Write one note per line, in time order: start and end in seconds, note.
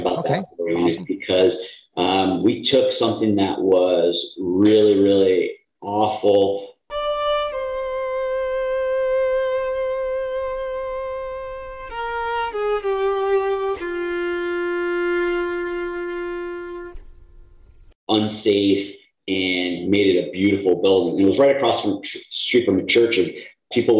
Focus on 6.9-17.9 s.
6.90 7.52 D5
7.52 11.89 C5
11.89 12.52 A#4
12.52 12.83 G#4
12.83 13.76 G4
13.79 16.92 F4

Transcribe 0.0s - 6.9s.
about okay. that four unit because um, we took something that was really, really awful,